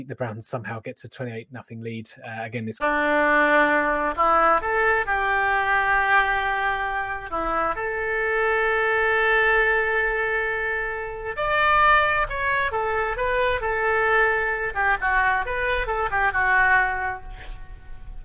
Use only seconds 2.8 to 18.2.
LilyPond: \new Staff \with { instrumentName = "oboe" } { \time 4/4 \tempo 4 = 133 d'2. e'4 | a'4 g'2.~ | g'2 e'4 a'4~ | a'1~ |
a'2. d''4~ | d''4 cis''4 a'4 b'4 | a'2~ a'8 g'8 fis'4 | b'4 a'8 g'8 fis'2 | }